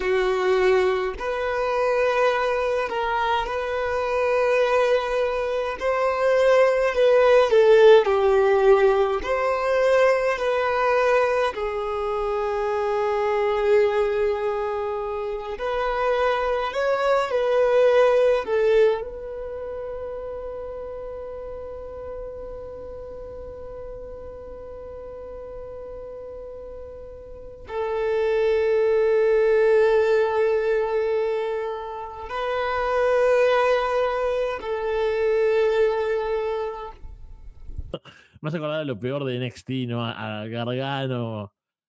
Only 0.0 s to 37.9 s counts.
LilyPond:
\new Staff \with { instrumentName = "violin" } { \time 4/4 \tempo 4 = 52 fis'4 b'4. ais'8 b'4~ | b'4 c''4 b'8 a'8 g'4 | c''4 b'4 gis'2~ | gis'4. b'4 cis''8 b'4 |
a'8 b'2.~ b'8~ | b'1 | a'1 | b'2 a'2 | }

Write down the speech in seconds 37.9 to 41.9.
Me has acordado de lo peor de NXT, ¿no? A, Gargano,